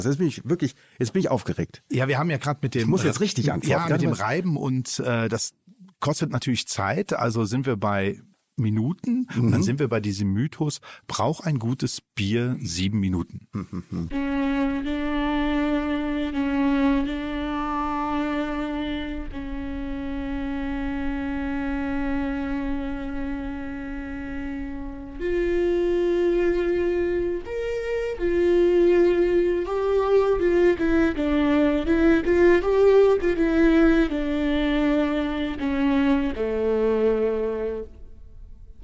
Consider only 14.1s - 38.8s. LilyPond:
\new Staff \with { instrumentName = "viola" } { \time 4/4 \tempo 4 = 81 cis'4 d'2 cis'4 | d'2. cis'4~ | cis'1~ | cis'2. f'4~ |
f'2 ais'4 f'4~ | f'4 g'4 f'8 e'8 d'4 | e'8 f'8 g'8. f'16 e'4 d'4~ | d'4 cis'4 a2 | }